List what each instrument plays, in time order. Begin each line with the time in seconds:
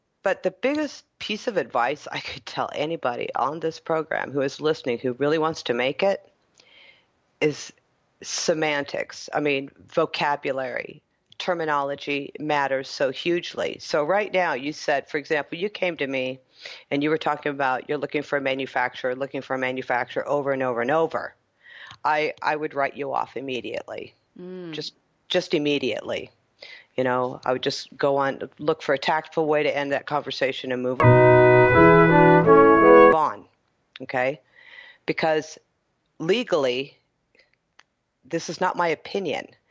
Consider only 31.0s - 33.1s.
31.00 tuba B2, trombone D#4, horn F#4, trumpet B4
31.72 tuba E3, trombone E4, horn G#4
32.07 trombone D4, horn F#4
32.43 tuba A3, trombone C#4, horn E4, trumpet C#5
32.79 tuba G#3, trombone B3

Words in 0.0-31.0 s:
But the biggest piece of advice I could tell anybody on this program who is listening who really wants to make it is semantics. I mean, vocabulary, terminology matters so hugely. So, right now, you said, for example, you came to me and you were talking about you're looking for a manufacturer, looking for a manufacturer over and over and over. I, I would write you off immediately. Mm. Just just immediately. You know, I would just go on, look for a tactful way to end that conversation and move